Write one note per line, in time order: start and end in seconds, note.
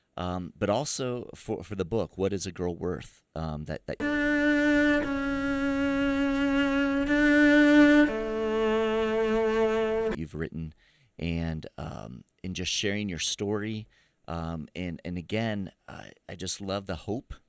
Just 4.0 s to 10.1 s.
4.00 5.02 D4
5.03 7.06 C#4
7.07 8.07 D4
8.07 10.11 A3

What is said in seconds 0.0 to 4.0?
um, but also for, for the book, What is a Girl Worth, um, that, that